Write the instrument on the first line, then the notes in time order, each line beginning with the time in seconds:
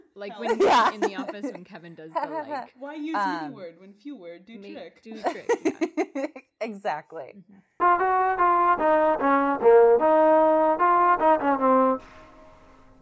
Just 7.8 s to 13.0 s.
trombone
7.80 F4
7.99 F#4
8.38 F4
8.79 D#4
9.19 C#4
9.61 A#3
9.99 D#4
10.79 F4
11.19 D#4
11.40 C#4
11.59 C4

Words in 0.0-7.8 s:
Like how- when Yeah. in the office when Kevin does the like why use Um, many word when few word do make- trick? do trick. Yeah. exactly.